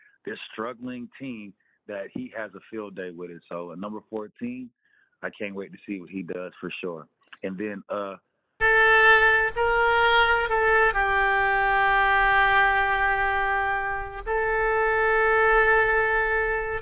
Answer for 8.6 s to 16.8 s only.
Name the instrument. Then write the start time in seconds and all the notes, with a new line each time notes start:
oboe
8.60 A4
9.55 A#4
10.49 A4
10.93 G4
14.26 A4